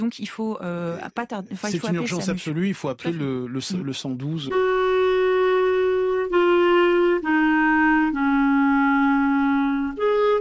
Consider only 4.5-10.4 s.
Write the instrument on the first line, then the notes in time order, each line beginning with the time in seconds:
clarinet
4.50 F#4
6.29 F4
7.21 D#4
8.12 C#4
9.96 G#4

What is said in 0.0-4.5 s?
donc il faut euh, pas tarder. Enfin, il C'est une urgence absolue, il faut appeler le, le, Mm. le 112